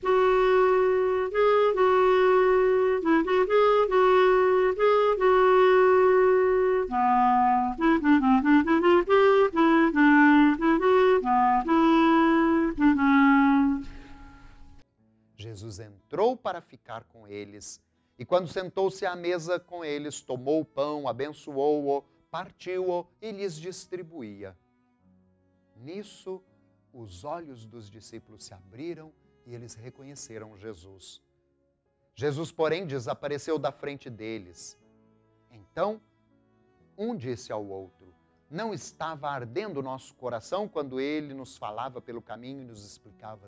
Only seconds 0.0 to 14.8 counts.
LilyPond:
\new Staff \with { instrumentName = "clarinet" } { \time 4/4 \tempo 4 = 139 fis'2. gis'4 | fis'2. e'8 fis'8 | gis'4 fis'2 gis'4 | fis'1 |
b2 e'8 d'8 c'8 d'8 | e'8 f'8 g'4 e'4 d'4~ | d'8 e'8 fis'4 b4 e'4~ | e'4. d'8 cis'2 | }